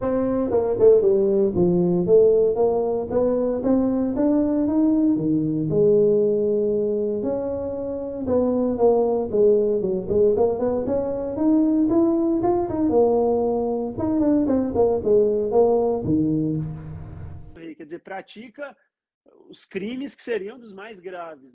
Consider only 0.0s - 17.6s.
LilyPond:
\new Staff \with { instrumentName = "tuba" } { \time 4/4 \tempo 4 = 116 c'4 ais8 a8 g4 f4 | a4 ais4 b4 c'4 | d'4 dis'4 dis4 gis4~ | gis2 cis'2 |
b4 ais4 gis4 fis8 gis8 | ais8 b8 cis'4 dis'4 e'4 | f'8 dis'8 ais2 dis'8 d'8 | c'8 ais8 gis4 ais4 dis4 | }